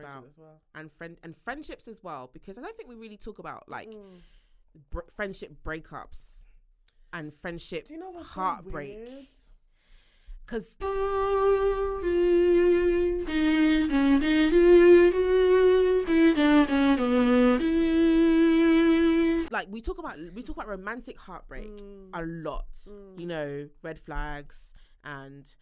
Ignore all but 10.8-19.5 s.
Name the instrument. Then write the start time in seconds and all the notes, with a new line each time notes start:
viola
10.81 G4
12.02 F4
13.27 D#4
13.89 C#4
14.21 D#4
14.51 F4
15.11 F#4
16.07 E4
16.35 D4
16.68 C#4
16.97 B3
17.59 E4